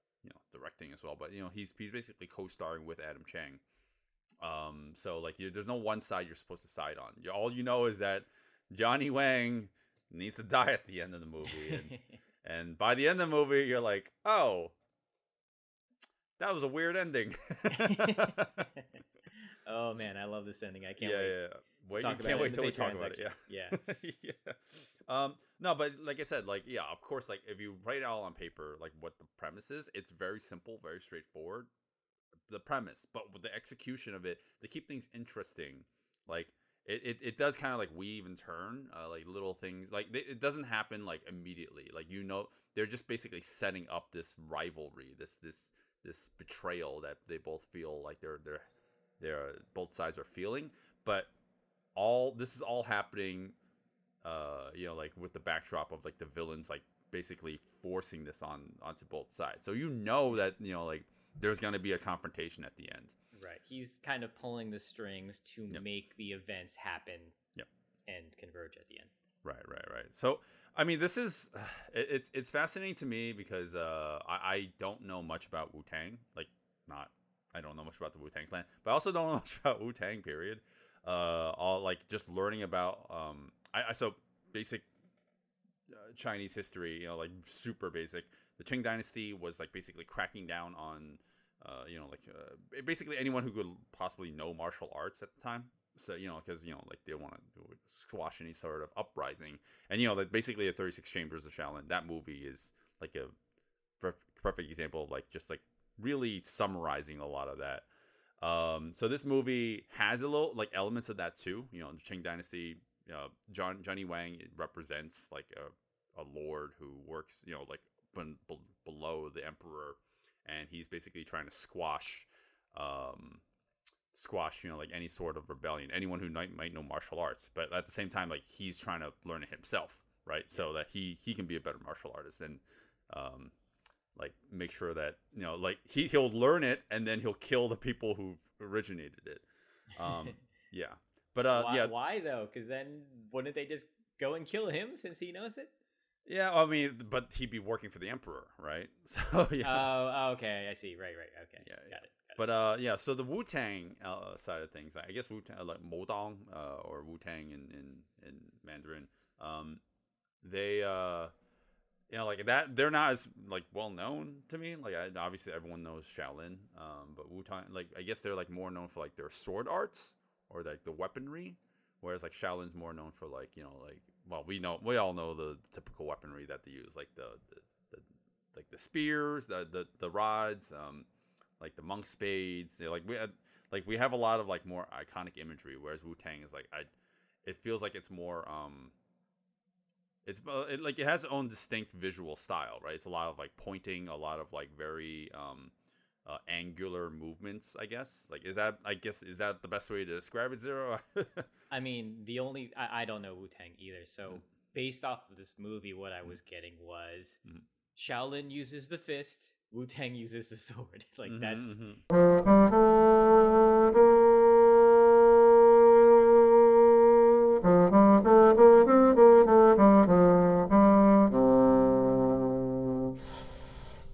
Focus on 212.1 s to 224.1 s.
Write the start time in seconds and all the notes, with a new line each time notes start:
212.10 F3
212.45 G3
212.70 A3
213.93 A#3
217.63 F3
217.90 G3
218.23 A3
218.56 A#3
218.85 C4
219.15 A#3
219.45 A3
219.76 G3
220.06 F3
220.69 G3
221.30 C3